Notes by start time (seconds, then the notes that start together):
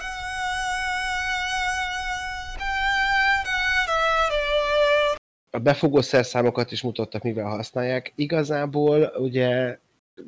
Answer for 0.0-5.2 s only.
0.00 F#5
2.59 G5
3.44 F#5
3.86 E5
4.29 D5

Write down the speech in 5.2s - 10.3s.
a befogó szerszámokat is mutattak, mivel használják. Igazából ugye